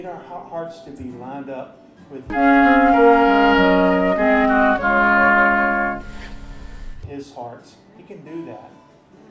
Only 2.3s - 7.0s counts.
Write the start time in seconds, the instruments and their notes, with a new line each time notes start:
2.30 bassoon C#4, clarinet C#4, oboe G#4, flute F5
2.63 bassoon C4
2.92 bassoon A#3, oboe A#4
3.26 bassoon G#3
3.55 bassoon F#3, flute D#5
4.16 bassoon G#3, clarinet C4, oboe G#4
4.48 oboe F#4
4.76 bassoon C#3, clarinet G#3, oboe F4, flute C#5